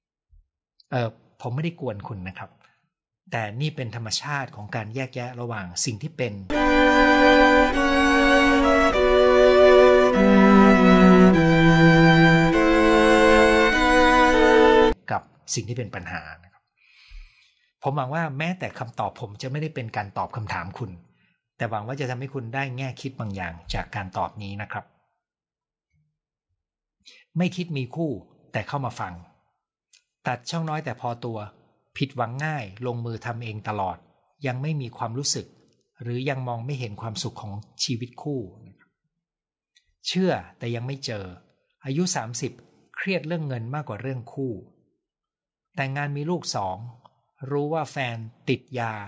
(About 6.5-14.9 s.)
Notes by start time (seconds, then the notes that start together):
6.50 B3 D4 B4 G5
7.71 A#3 C#4 C#5 F#5
8.63 E5
8.92 B3 F#4 B4 D5
10.11 G3 B3 E5
10.75 F#3
11.31 E3 E4 G5
12.51 A3 C5 F#5
13.70 B3 D#4 B4
14.32 A4